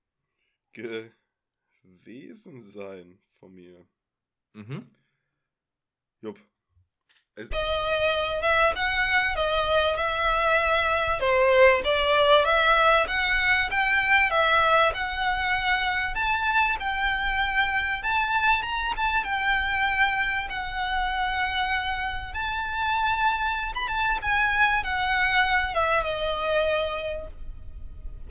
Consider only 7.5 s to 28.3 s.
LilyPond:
\new Staff \with { instrumentName = "violin" } { \time 4/4 \tempo 4 = 97 dis''4. e''8 fis''4 dis''4 | e''2 c''4 d''4 | e''4 fis''4 g''4 e''4 | fis''2 a''4 g''4~ |
g''4 a''4 ais''8 a''8 g''4~ | g''4 fis''2. | a''2~ a''16 b''16 a''8 gis''4 | fis''4. e''8 dis''2 | }